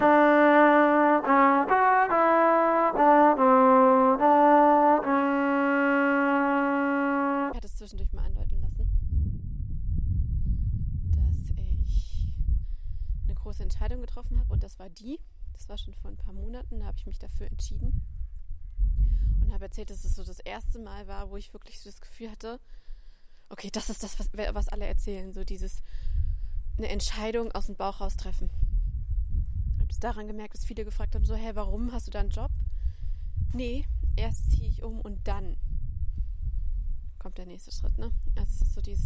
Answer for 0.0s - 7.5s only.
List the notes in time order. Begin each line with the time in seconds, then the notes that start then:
0.00 D4
1.25 C#4
1.69 F#4
2.09 E4
2.96 D4
3.37 C4
4.18 D4
5.03 C#4